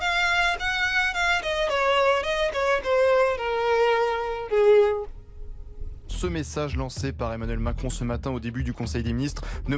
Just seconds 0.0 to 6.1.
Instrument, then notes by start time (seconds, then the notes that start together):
violin
0.00 F5
0.59 F#5
1.13 F5
1.42 D#5
1.69 C#5
2.23 D#5
2.53 C#5
2.83 C5
3.37 A#4
4.48 G#4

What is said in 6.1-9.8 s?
Ce message lancé par Emmanuel Macron ce matin au début du Conseil des ministres ne